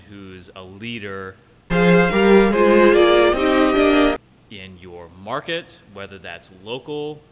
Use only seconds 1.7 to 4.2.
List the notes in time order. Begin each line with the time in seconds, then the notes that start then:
1.70 F3 G#4 C5 F5
2.10 G3 G4 A#4
2.50 G#3 F4 G#4 C5
2.92 A#3 D5
3.32 C4 D#4 G4 D#5
3.73 A#3 D4